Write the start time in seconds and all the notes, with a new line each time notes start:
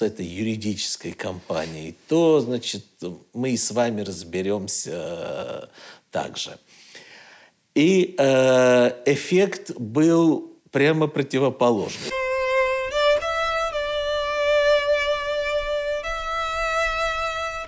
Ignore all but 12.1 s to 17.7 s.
12.10 C5
12.90 D5
13.21 E5
13.72 D5
16.03 E5